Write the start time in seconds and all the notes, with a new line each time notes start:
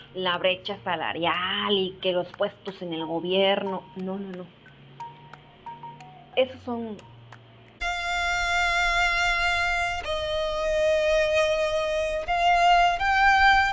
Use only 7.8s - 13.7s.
7.80 F5
10.04 D#5
12.26 F5
12.99 G5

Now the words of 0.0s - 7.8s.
la brecha salarial y que los puestos en el gobierno. No, no, no. Esos son